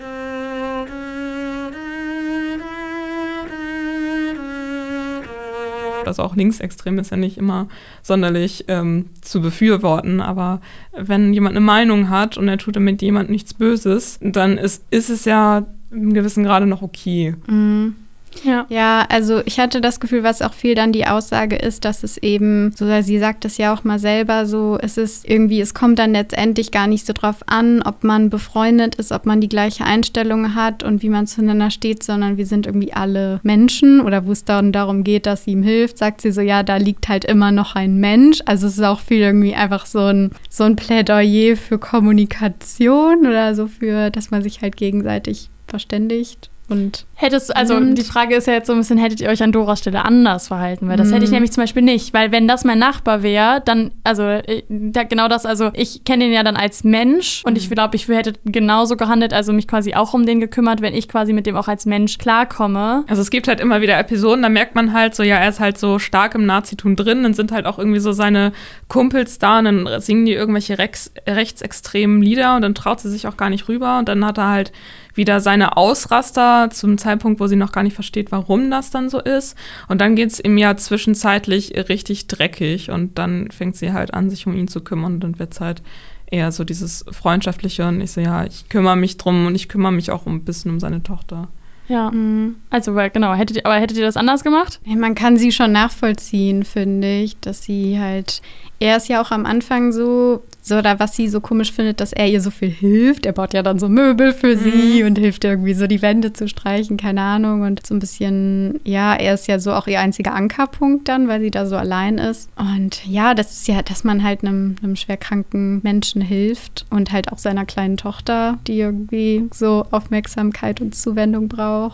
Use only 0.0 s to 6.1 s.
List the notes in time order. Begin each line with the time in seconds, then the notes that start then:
0.00 C4
0.88 C#4
1.72 D#4
2.59 E4
3.49 D#4
4.35 C#4
5.25 A#3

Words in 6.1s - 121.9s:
Also auch linksextrem ist ja nicht immer sonderlich ähm, zu befürworten, aber wenn jemand eine Meinung hat und er tut damit jemand nichts Böses, dann ist, ist es ja im gewissen Grade noch okay. Mhm. Ja. Ja, also ich hatte das Gefühl, was auch viel dann die Aussage ist, dass es eben, so sie sagt es ja auch mal selber so, es ist irgendwie, es kommt dann letztendlich gar nicht so drauf an, ob man befreundet ist, ob man die gleiche Einstellung hat und wie man zueinander steht, sondern wir sind irgendwie alle Menschen oder wo es dann darum geht, dass sie ihm hilft, sagt sie so, ja, da liegt halt immer noch ein Mensch. Also es ist auch viel irgendwie einfach so ein, so ein Plädoyer für Kommunikation oder so für, dass man sich halt gegenseitig verständigt. Und Hättest, also Und- die Frage ist ja jetzt so ein bisschen, hättet ihr euch an Doras Stelle anders verhalten? Weil das hätte ich Mhm. nämlich zum Beispiel nicht. Weil wenn das mein Nachbar wäre, dann, also äh, da, genau das, also ich kenne den ja dann als Mensch und ich glaube, ich hätte genauso gehandelt, also mich quasi auch um den gekümmert, wenn ich quasi mit dem auch als Mensch klarkomme. Also es gibt halt immer wieder Episoden, da merkt man halt so, ja, er ist halt so stark im Nazitum drin, dann sind halt auch irgendwie so seine Kumpels da und dann singen die irgendwelche Rex rechtsextremen Lieder und dann traut sie sich auch gar nicht rüber und dann hat er halt wieder seine Ausraster zum Zeitpunkt, wo sie noch gar nicht versteht, warum das dann so ist. Und dann geht es ihm ja zwischenzeitlich richtig dreckig und dann fängt sie halt an, sich um ihn zu kümmern und dann wird es halt eher so dieses Freundschaftliche und ich so, ja, ich kümmere mich drum und ich kümmere mich auch ein bisschen um seine Tochter. Ja. mh. Also, weil, genau, hättet ihr, aber hättet ihr das anders gemacht? Man kann sie schon nachvollziehen, finde ich, dass sie halt, er ist ja auch am Anfang so, So, oder was sie so komisch findet, dass er ihr so viel hilft. Er baut ja dann so Möbel für sie und hilft irgendwie so die Wände zu streichen, keine Ahnung. Und so ein bisschen, ja, er ist ja so auch ihr einziger Ankerpunkt dann, weil sie da so allein ist. Und ja, das ist ja, dass man halt einem, einem schwerkranken Menschen hilft und halt auch seiner kleinen Tochter, die irgendwie so Aufmerksamkeit und Zuwendung braucht.